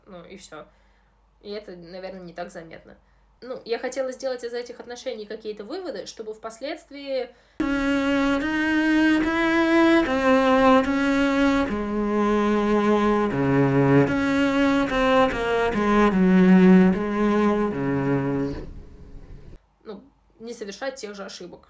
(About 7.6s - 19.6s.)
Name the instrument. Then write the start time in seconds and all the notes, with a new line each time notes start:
cello
7.60 C#4
8.41 D#4
9.23 E4
10.06 C4
10.84 C#4
11.69 G#3
13.32 C#3
14.07 C#4
14.89 C4
15.31 A#3
15.74 G#3
16.12 F#3
16.94 G#3
17.72 C#3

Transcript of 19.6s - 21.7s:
ну, не совершать тех же ошибок,